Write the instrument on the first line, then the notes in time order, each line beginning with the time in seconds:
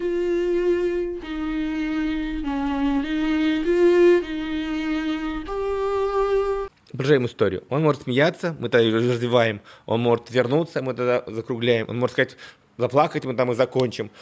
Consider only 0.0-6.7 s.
viola
0.00 F4
1.22 D#4
2.44 C#4
3.03 D#4
3.64 F4
4.22 D#4
5.46 G4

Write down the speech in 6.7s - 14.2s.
Продолжаем историю. Он может смеяться, мы тогда развиваем. Он может вернуться, мы тогда закругляем. Он может сказать, заплакать, мы там и закончим.